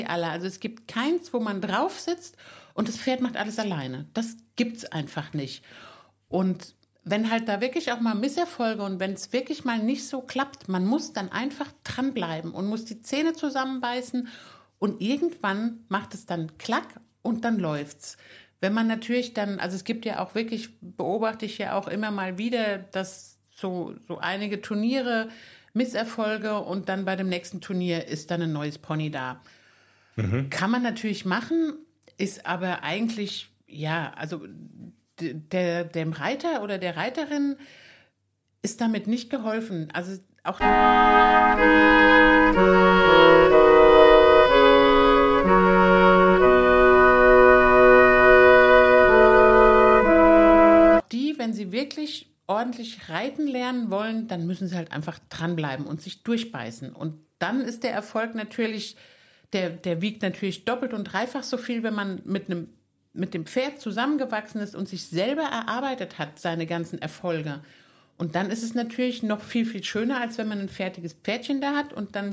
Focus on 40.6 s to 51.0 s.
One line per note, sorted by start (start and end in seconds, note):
40.60 42.55 G#3
40.60 41.58 B3
40.60 41.56 D#4
40.60 41.57 G#4
41.56 42.54 D#4
41.56 42.53 G#4
41.56 42.54 B4
42.53 43.04 F#3
42.53 44.48 F#4
42.53 43.50 A#4
42.53 43.51 C#5
43.04 43.48 E3
43.48 44.45 D#3
43.48 45.44 B4
43.48 44.47 D#5
44.47 45.43 C#3
44.47 45.43 G#4
44.47 46.39 C#5
45.43 46.39 F#3
45.43 50.03 F#4
45.43 46.40 A#4
46.39 49.07 B2
46.39 50.99 B4
46.39 50.02 D#5
49.07 50.01 A3
50.01 50.98 G#3
50.01 51.00 E4
50.01 51.00 E5